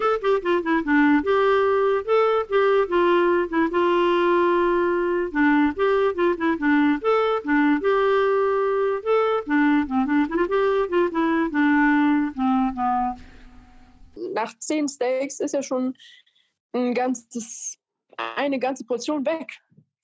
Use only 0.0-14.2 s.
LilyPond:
\new Staff \with { instrumentName = "clarinet" } { \time 4/4 \tempo 4 = 146 a'8 g'8 f'8 e'8 d'4 g'4~ | g'4 a'4 g'4 f'4~ | f'8 e'8 f'2.~ | f'4 d'4 g'4 f'8 e'8 |
d'4 a'4 d'4 g'4~ | g'2 a'4 d'4 | c'8 d'8 e'16 f'16 g'4 f'8 e'4 | d'2 c'4 b4 | }